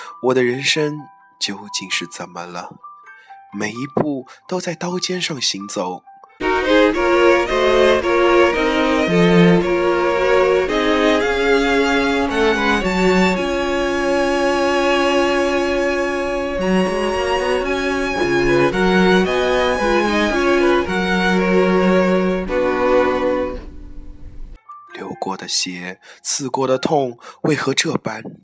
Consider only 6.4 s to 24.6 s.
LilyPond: <<
  \new Staff \with { instrumentName = "violin" } { \time 4/4 \tempo 4 = 112 ais'8 c''8 cis''4 dis''4 cis''4 | dis''2 cis''2 | dis''4 f''2 fis''4 | a''4 gis''2.~ |
gis''2. ais''4~ | ais''4 gis''2 fis''4 | gis''2. fis''4 | cis''2 b'2 | }
  \new Staff \with { instrumentName = "violin" } { \time 4/4 fis'8 gis'8 ais'4 c''4 ais'4~ | ais'4 a'4 ais'2 | gis'2. a'8 b'8 | cis''1~ |
cis''1~ | cis''2~ cis''8 b'8 ais'4 | dis''4 b'8 dis''8 cis''8 b'8 ais'4~ | ais'2 fis'2 | }
  \new Staff \with { instrumentName = "viola" } { \time 4/4 dis'4 f'4 fis'4 f'4 | dis'4 f'2 fis'4 | dis'4 cis'2. | fis'4 f'2.~ |
f'2. fis'4~ | fis'2 f'4 fis'4~ | fis'4 f'8 dis'8 f'4 fis'4~ | fis'2 d'2 | }
  \new Staff \with { instrumentName = "cello" } { \time 4/4 dis'4 ais4 a4 ais4 | c'4 f4 ais2 | c'4 cis'2 a8 gis8 | fis4 cis'2.~ |
cis'2. fis8 gis8 | ais8 b8 cis'4 cis4 fis4 | b4 gis4 cis'4 fis4~ | fis2 b2 | }
>>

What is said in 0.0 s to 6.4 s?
我的人生究竟是怎么了？每一步都在刀尖上行走，